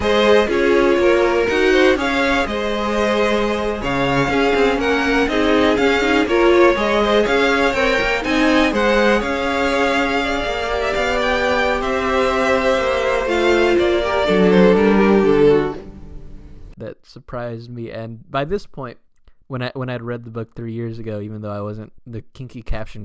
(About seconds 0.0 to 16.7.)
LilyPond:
<<
  \new Staff \with { instrumentName = "violin" } { \time 4/4 \tempo 4 = 122 dis''4 cis''2 fis''4 | f''4 dis''2~ dis''8. f''16~ | f''4.~ f''16 fis''4 dis''4 f''16~ | f''8. cis''4 dis''4 f''4 g''16~ |
g''8. gis''4 fis''4 f''4~ f''16~ | f''2 e''16 f''8 g''4~ g''16 | e''2. f''4 | d''4. c''8 ais'4 a'4 | }
  \new Staff \with { instrumentName = "violin" } { \time 4/4 c''4 gis'4 ais'4. c''8 | cis''4 c''2~ c''8. cis''16~ | cis''8. gis'4 ais'4 gis'4~ gis'16~ | gis'8. ais'8 cis''4 c''8 cis''4~ cis''16~ |
cis''8. dis''4 c''4 cis''4~ cis''16~ | cis''8. d''2.~ d''16 | c''1~ | c''8 ais'8 a'4. g'4 fis'8 | }
  \new Staff \with { instrumentName = "viola" } { \time 4/4 gis'4 f'2 fis'4 | gis'1~ | gis'8. cis'2 dis'4 cis'16~ | cis'16 dis'8 f'4 gis'2 ais'16~ |
ais'8. dis'4 gis'2~ gis'16~ | gis'4.~ gis'16 g'2~ g'16~ | g'2. f'4~ | f'8 g'8 d'2. | }
  \new Staff \with { instrumentName = "cello" } { \time 4/4 gis4 cis'4 ais4 dis'4 | cis'4 gis2~ gis8. cis16~ | cis8. cis'8 c'8 ais4 c'4 cis'16~ | cis'8. ais4 gis4 cis'4 c'16~ |
c'16 ais8 c'4 gis4 cis'4~ cis'16~ | cis'4~ cis'16 ais4 b4.~ b16 | c'2 ais4 a4 | ais4 fis4 g4 d4 | }
>>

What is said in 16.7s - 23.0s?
that surprised me, and by this point, when I when I'd read the book three years ago, even though I wasn't the kinky caption